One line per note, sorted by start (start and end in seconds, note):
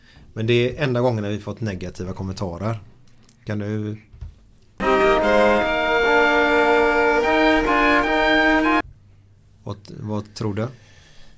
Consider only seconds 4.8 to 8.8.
4.80 5.00 C4
4.80 6.02 D#4
4.80 5.22 G4
4.80 5.21 D#5
5.01 5.21 A#3
5.21 5.61 G#3
5.21 5.62 C5
5.21 7.22 F5
5.62 7.23 A#3
5.62 8.81 A#4
6.05 7.23 D4
7.22 7.64 D#4
7.22 7.62 G5
7.66 8.03 D4
7.66 8.06 F4
7.66 8.01 G#5
8.01 8.81 D#4
8.01 8.64 D#4
8.01 8.62 G5
8.63 8.81 F4
8.63 8.81 G#5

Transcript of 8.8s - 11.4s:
Vad, vad tror du?